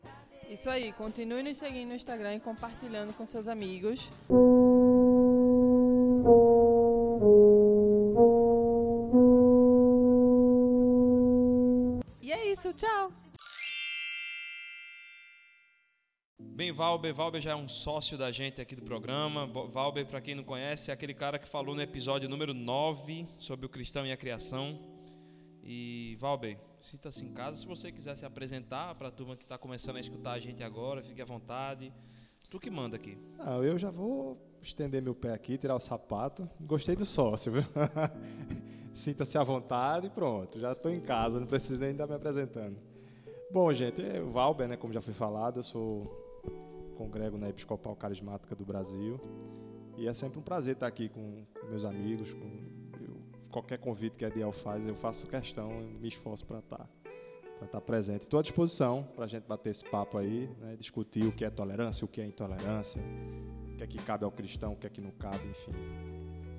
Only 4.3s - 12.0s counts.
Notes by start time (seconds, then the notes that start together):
4.30 B3
6.24 A#3
7.19 G#3
8.15 A#3
9.11 B3